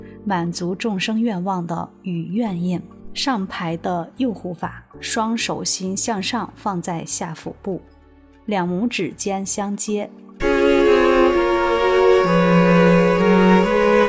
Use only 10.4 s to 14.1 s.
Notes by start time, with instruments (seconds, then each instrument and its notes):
10.40 cello C#4, viola F4, violin G#4 C#5
10.86 cello C4
11.34 cello A#3, violin A#4
11.79 viola F#4
12.23 cello F3, viola G#4, violin B4
13.18 cello F#3, violin A#4
13.63 cello G#3, violin B4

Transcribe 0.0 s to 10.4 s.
满足众生愿望的与愿印。上排的右护法，双手心向上放在下腹部。两拇指尖相接，